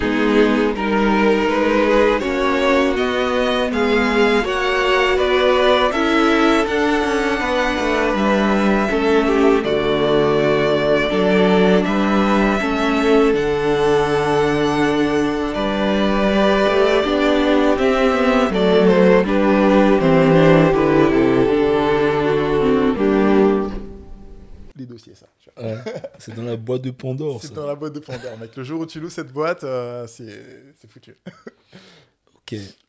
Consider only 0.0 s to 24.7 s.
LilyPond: <<
  \new Staff \with { instrumentName = "violin" } { \time 4/4 \tempo 4 = 81 gis'4 ais'4 b'4 cis''4 | dis''4 f''4 fis''4 d''4 | e''4 fis''2 e''4~ | e''4 d''2. |
e''2 fis''2~ | fis''4 d''2. | e''4 d''8 c''8 b'4 c''4 | b'8 a'2~ a'8 g'4 | }
  \new Staff \with { instrumentName = "violin" } { \time 4/4 dis'4 ais'4. gis'8 fis'4~ | fis'4 gis'4 cis''4 b'4 | a'2 b'2 | a'8 g'8 fis'2 a'4 |
b'4 a'2.~ | a'4 b'2 g'4~ | g'4 a'4 g'2~ | g'2 fis'4 d'4 | }
  \new Staff \with { instrumentName = "viola" } { \time 4/4 b4 dis'2 cis'4 | b2 fis'2 | e'4 d'2. | cis'4 a2 d'4~ |
d'4 cis'4 d'2~ | d'2 g'4 d'4 | c'8 b8 a4 d'4 c'8 d'8 | e'4 d'4. c'8 ais4 | }
  \new Staff \with { instrumentName = "cello" } { \time 4/4 gis4 g4 gis4 ais4 | b4 gis4 ais4 b4 | cis'4 d'8 cis'8 b8 a8 g4 | a4 d2 fis4 |
g4 a4 d2~ | d4 g4. a8 b4 | c'4 fis4 g4 e4 | d8 c8 d2 g4 | }
>>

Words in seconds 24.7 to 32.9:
les dossiers, ça. Ouais, c'est dans la boîte de Pandore, C'est dans la boîte de Pandore, mec. Le jour où tu loues cette boîte, euh, c'est, c'est foutu. Ok.